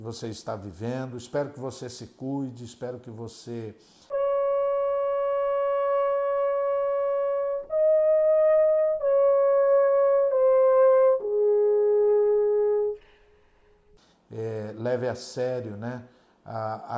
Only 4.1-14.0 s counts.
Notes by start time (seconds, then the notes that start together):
4.10 C#5
7.69 D#5
9.00 C#5
10.31 C5
11.20 G#4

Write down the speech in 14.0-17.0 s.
é, leve a sério né, a,